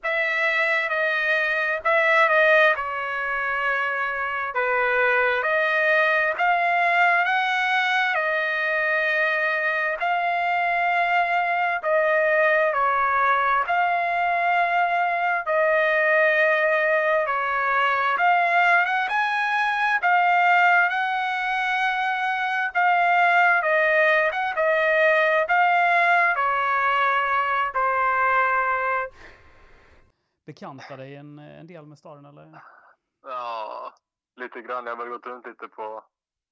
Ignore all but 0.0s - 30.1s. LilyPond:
\new Staff \with { instrumentName = "trumpet" } { \time 4/4 \tempo 4 = 66 e''4 dis''4 e''8 dis''8 cis''4~ | cis''4 b'4 dis''4 f''4 | fis''4 dis''2 f''4~ | f''4 dis''4 cis''4 f''4~ |
f''4 dis''2 cis''4 | f''8. fis''16 gis''4 f''4 fis''4~ | fis''4 f''4 dis''8. fis''16 dis''4 | f''4 cis''4. c''4. | }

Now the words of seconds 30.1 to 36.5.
bekanta dig en, en del med staden eller? Ja, lite grann. Jag har väl gått runt lite på,